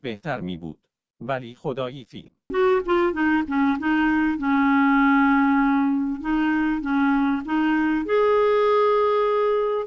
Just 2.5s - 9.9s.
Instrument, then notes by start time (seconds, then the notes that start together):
clarinet
2.50 F#4
2.85 F4
3.12 D#4
3.47 C#4
3.78 D#4
4.38 C#4
6.20 D#4
6.81 C#4
7.45 D#4
8.05 G#4